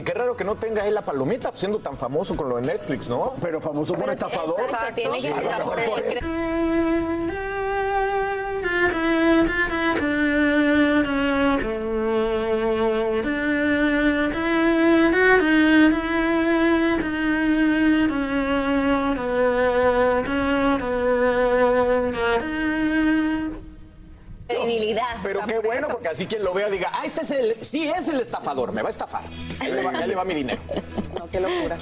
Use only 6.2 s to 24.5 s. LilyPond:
\new Staff \with { instrumentName = "cello" } { \time 4/4 \tempo 4 = 111 e'2 g'2~ | g'8 f'8 e'4 f'8 e'8 d'4~ | d'4 cis'4 a2~ | a4 d'2 e'4~ |
e'8 fis'8 dis'4 e'2 | dis'2 cis'2 | b2 cis'4 b4~ | b4. ais8 dis'2 | }